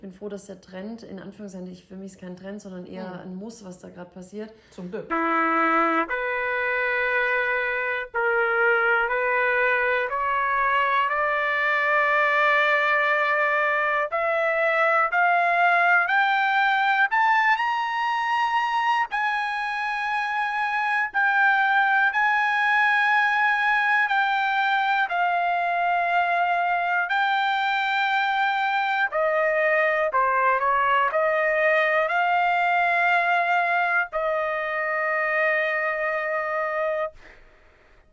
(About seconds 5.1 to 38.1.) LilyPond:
\new Staff \with { instrumentName = "trumpet" } { \time 4/4 \tempo 4 = 60 e'4 b'2 ais'4 | b'4 cis''4 d''2~ | d''4 e''4 f''4 g''4 | a''8 ais''4. gis''2 |
g''4 gis''2 g''4 | f''2 g''2 | dis''4 c''8 cis''8 dis''4 f''4~ | f''4 dis''2. | }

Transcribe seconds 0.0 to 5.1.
bin froh, dass der Trend, in Anführungszeichen, ich, für mich ist kein Trend, sondern eher ein Muss, was da gerade passiert, Zum Glück.